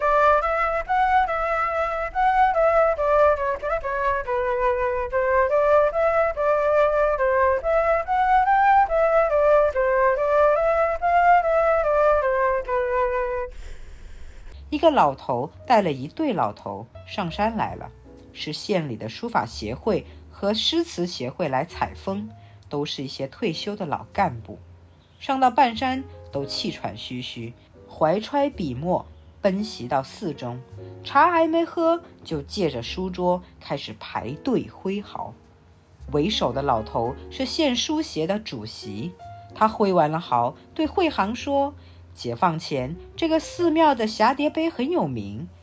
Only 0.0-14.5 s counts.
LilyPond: \new Staff \with { instrumentName = "flute" } { \time 4/4 \tempo 4 = 142 d''4 e''4 fis''4 e''4~ | e''4 fis''4 e''4 d''4 | cis''8 d''16 e''16 cis''4 b'2 | c''4 d''4 e''4 d''4~ |
d''4 c''4 e''4 fis''4 | g''4 e''4 d''4 c''4 | d''4 e''4 f''4 e''4 | d''4 c''4 b'2 | }